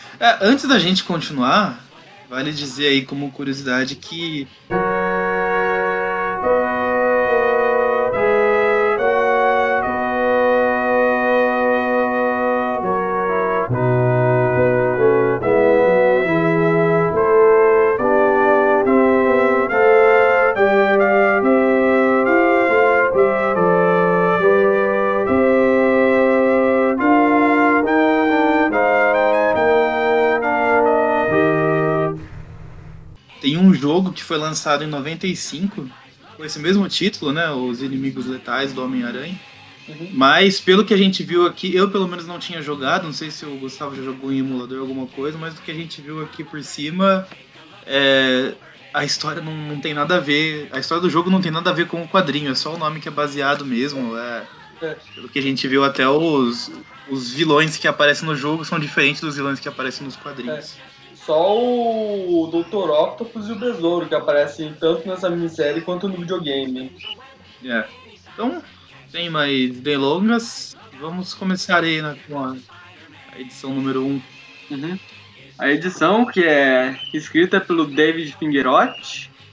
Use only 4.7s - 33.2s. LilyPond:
<<
  \new Staff \with { instrumentName = "trumpet" } { \time 4/4 \tempo 4 = 70 cis''2 dis''2 | e''4 fis''4 dis''2~ | dis''4. cis''4 b'4.~ | b'8 e''2 c''4 d''8~ |
d''8 e''4 f''4 g''8 f''8 e''8~ | e''8 f''4 e''8 d''2 | e''2 f''4 g''4 | f''8 g''16 gis''16 g''4 f''8 dis''4. | }
  \new Staff \with { instrumentName = "horn" } { \time 4/4 ais'2 b'2~ | b'4 cis''4 b'2~ | b'4. ais'4 fis'4.~ | fis'8 e'8 fis'8 gis'4 a'4 g'8~ |
g'4. c''4 d''4 c''8~ | c''2. b'4 | c''2 ais'2 | c''4 ais'2. | }
  \new Staff \with { instrumentName = "trombone" } { \time 4/4 fis'1 | gis'4 fis'2.~ | fis'2 e'8 dis'4. | cis'8 b4 e'2 d'8~ |
d'8 c'4 a'4 g'4.~ | g'4 f'8 g'8 a'4 g'4~ | g'2 f'4 dis'8 d'8 | dis'2 d'4 g'4 | }
  \new Staff \with { instrumentName = "tuba" } { \time 4/4 fis2 b4 ais4 | gis4 ais4 b2~ | b4. fis4 b,4 b8 | a8 gis8 fis8 e4 a4 b8~ |
b8 c'8 b8 a4 g4 c'8~ | c'8 e'8 a8 g8 f4 g4 | c'2 d'4 dis'4 | gis4 ais2 dis4 | }
>>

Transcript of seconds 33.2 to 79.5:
tem um jogo que foi lançado em 95 com esse mesmo título, né? Os Inimigos Letais do Homem-Aranha. Uhum. Mas pelo que a gente viu aqui, eu pelo menos não tinha jogado, não sei se o Gustavo já jogou em emulador alguma coisa, mas do que a gente viu aqui por cima, é, a história não, não tem nada a ver. A história do jogo não tem nada a ver com o quadrinho, é só o nome que é baseado mesmo. É, É. Pelo que a gente viu, até os, os vilões que aparecem no jogo são diferentes dos vilões que aparecem nos quadrinhos. Só o Dr. Octopus e o Besouro que aparecem tanto nessa minissérie quanto no videogame. É. Então, sem mais delongas, vamos começar aí na, com a, a edição número 1. A edição, que é escrita pelo David Fingerotti,